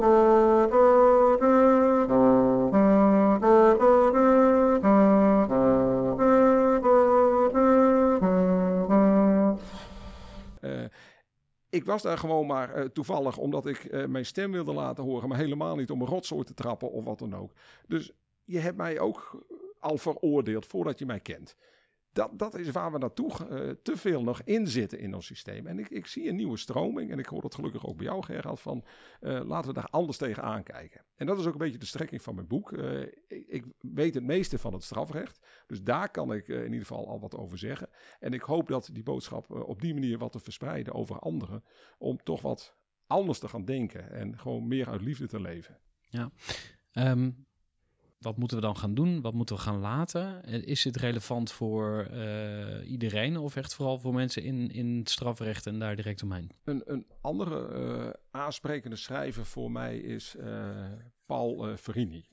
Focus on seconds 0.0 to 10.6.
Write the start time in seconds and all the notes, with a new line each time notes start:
0.00 A3
0.70 B3
1.39 C4
2.07 C3
2.71 G3
3.41 A3
3.79 B3
4.12 C4
4.82 G3
5.47 C3
6.17 C4
6.81 B3
7.53 C4
8.20 F#3
8.87 G3